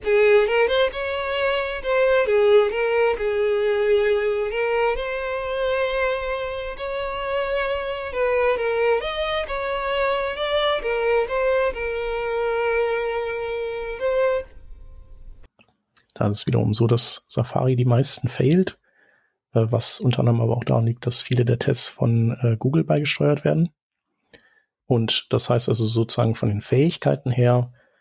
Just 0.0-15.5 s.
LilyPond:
\new Staff \with { instrumentName = "violin" } { \time 4/4 \tempo 4 = 133 gis'4 ais'8 c''8 cis''2 | c''4 gis'4 ais'4 gis'4~ | gis'2 ais'4 c''4~ | c''2. cis''4~ |
cis''2 b'4 ais'4 | dis''4 cis''2 d''4 | ais'4 c''4 ais'2~ | ais'2. c''4 | }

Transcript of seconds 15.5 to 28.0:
Da ist es wiederum so, dass Safari die meisten failt, äh, was unter anderem aber auch daran liegt, dass viele der Tests von äh, Google beigesteuert werden. Und das heißt also sozusagen von den Fähigkeiten her